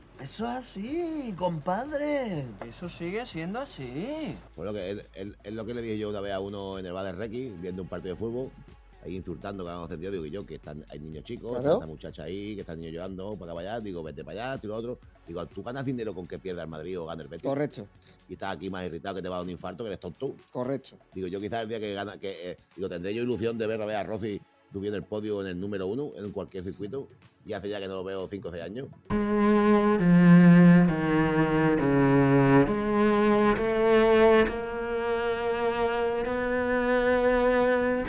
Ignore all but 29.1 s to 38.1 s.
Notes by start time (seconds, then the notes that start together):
29.10 G#3
29.99 F3
30.88 D#3
31.79 C#3
32.67 G#3
33.57 A3
34.47 A#3
36.25 B3